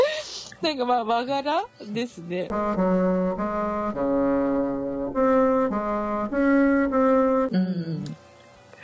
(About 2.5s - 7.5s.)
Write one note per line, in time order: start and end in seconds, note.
2.50 2.76 G#3
2.76 3.34 F#3
3.37 3.93 G#3
3.93 5.11 C#3
5.14 5.70 C4
5.70 6.28 G#3
6.30 6.89 C#4
6.90 7.49 C4